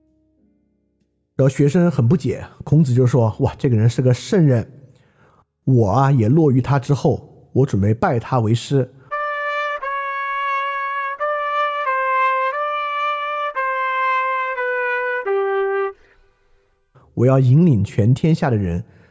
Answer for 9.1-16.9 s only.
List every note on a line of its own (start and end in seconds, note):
9.10 9.78 D5
9.81 11.17 C#5
11.19 11.85 D5
11.85 12.52 C5
12.52 13.54 D5
13.55 14.55 C5
14.55 15.24 B4
15.25 15.94 G4